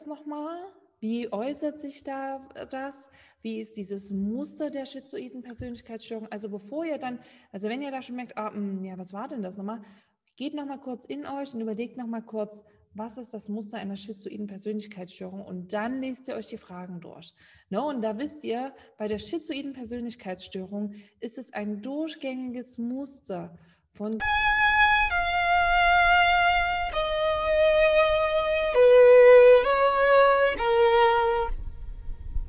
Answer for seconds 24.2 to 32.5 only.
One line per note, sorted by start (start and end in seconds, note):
24.20 25.10 G#5
25.10 26.91 F5
26.92 28.74 D#5
28.74 29.64 B4
29.64 30.55 C#5
30.58 31.49 A#4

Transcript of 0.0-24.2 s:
nochmal? Wie äußert sich da das? Wie ist dieses Muster der schizoiden Persönlichkeitsstörung? Also bevor ihr dann, also wenn ihr da schon merkt, ah, hm, ja, was war denn das nochmal? Geht nochmal kurz in euch und überlegt nochmal kurz, was ist das Muster einer schizoiden Persönlichkeitsstörung und dann lest ihr euch die Fragen durch. No, und da wisst ihr, bei der schizoiden Persönlichkeitsstörung ist es ein durchgängiges Muster von